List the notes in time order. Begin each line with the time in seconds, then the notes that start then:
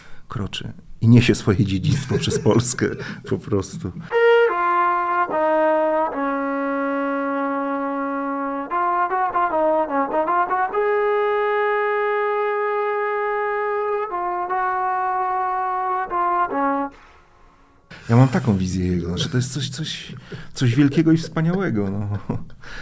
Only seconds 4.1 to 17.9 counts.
4.11 A#4
4.48 F4
5.31 D#4
6.12 C#4
8.70 F4
9.10 F#4
9.33 F4
9.51 D#4
9.88 C#4
10.11 D#4
10.27 F4
10.49 F#4
10.73 G#4
14.10 F4
14.49 F#4
16.09 F4
16.51 C#4